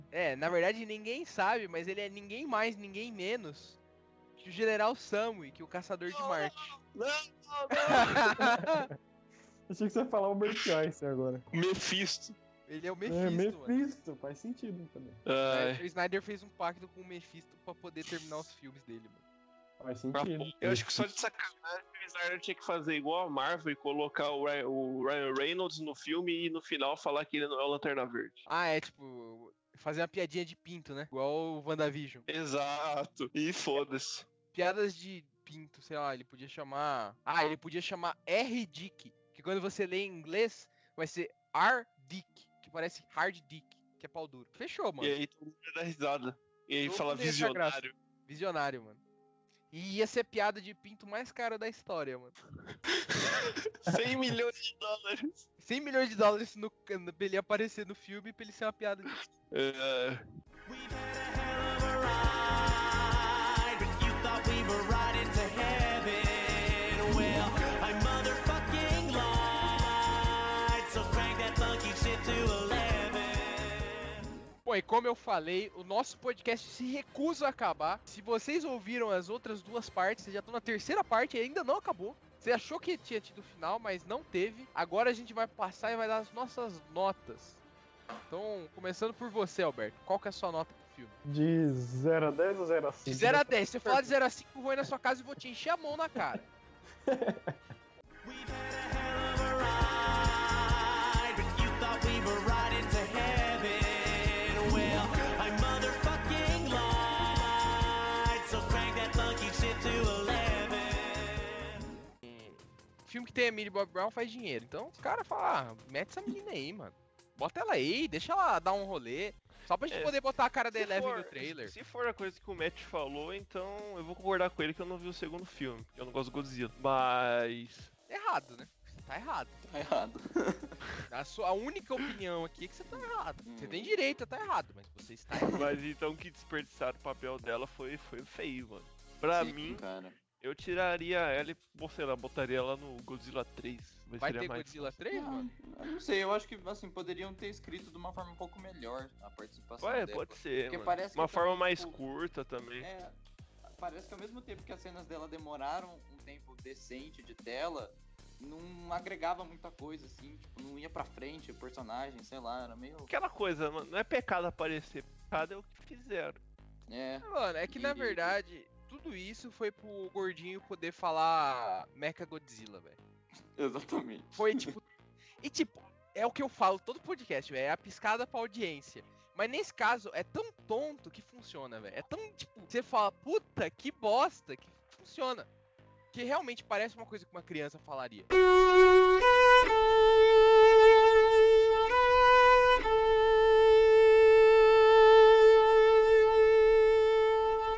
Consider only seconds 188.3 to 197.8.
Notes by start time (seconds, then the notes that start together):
188.31 F#4
189.20 B4
189.68 A4
191.89 B4
192.83 A4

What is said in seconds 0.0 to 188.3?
É, na verdade ninguém sabe, mas ele é ninguém mais, ninguém menos que o General Samway, o caçador de Marte. Não, Achei que você ia falar o Einstein agora. Mephisto. ele é o é, Mephisto, mano. Mephisto. Faz sentido também. É, o Snyder fez um pacto com o Mephisto pra poder terminar os filmes dele, mano. Faz sentido. eu acho que só de sacanagem o Snyder tinha que fazer igual a Marvel e colocar o Ryan, o Ryan Reynolds no filme e no final falar que ele não é o Lanterna Verde. Ah, é tipo. Fazer uma piadinha de pinto, né? Igual o WandaVision. Exato. E foda-se. Piadas de pinto, sei lá, ele podia chamar. Ah, ele podia chamar R. Dick. Que quando você lê em inglês, vai ser R-Dick, que parece Hard Dick, que é pau duro. Fechou, mano. E aí todo mundo ia dar risada. E aí Todo fala visionário. Visionário, mano. E ia ser piada de pinto mais cara da história, mano. 100 milhões de dólares. 100 milhões de dólares no, pra ele aparecer no filme pra ele ser uma piada de. É, Bom, e como eu falei, o nosso podcast se recusa a acabar. Se vocês ouviram as outras duas partes, vocês já estão na terceira parte e ainda não acabou. Você achou que tinha tido final, mas não teve. Agora a gente vai passar e vai dar as nossas notas. Então, começando por você, Alberto. Qual que é a sua nota pro filme? De 0 a 10 ou 0 a 5? De 0 a 10. Se eu falar de 0 a 5, eu vou ir na sua casa e vou te encher a mão na cara. que tem a Millie Bob Brown faz dinheiro. Então os caras falam, ah, mete essa menina aí, mano. Bota ela aí, deixa ela dar um rolê. Só pra gente É, poder botar a cara da Eleven for- no trailer. Se for a coisa que o Matt falou, então eu vou concordar com ele que eu não vi o segundo filme. Eu não gosto do Godzilla. Mas. Errado, né? Tá errado. Tá errado. A sua a única opinião aqui é que você tá errado. Você Hum. tem direito a tá errado, mas você está errado. Mas então que desperdiçaram o papel dela foi, foi feio, mano. Pra Sim, mim, cara. Eu tiraria ela e, sei lá, botaria ela no Godzilla 3. Mas Vai seria ter mais Godzilla 3, mano? Eu não sei, eu acho que assim, poderiam ter escrito de uma forma um pouco melhor a participação Ué, dela. pode ser, Porque mano. parece Uma forma também, mais tipo, curta também. É, parece que ao mesmo tempo que as cenas dela demoraram um tempo decente de tela, não agregava muita coisa, assim, tipo, não ia pra frente o personagem, sei lá, era meio. Aquela coisa, mano, não é pecado aparecer, pecado é o que fizeram. É. Mano, é que na E- verdade, tudo isso foi pro gordinho poder falar Mecha Godzilla, velho. Exatamente. Foi tipo. e tipo, é o que eu falo todo podcast, velho. É a piscada pra audiência. Mas nesse caso, é tão tonto que funciona, velho. É tão, tipo, você fala, puta, que bosta, que funciona. Que realmente parece uma coisa que uma criança falaria.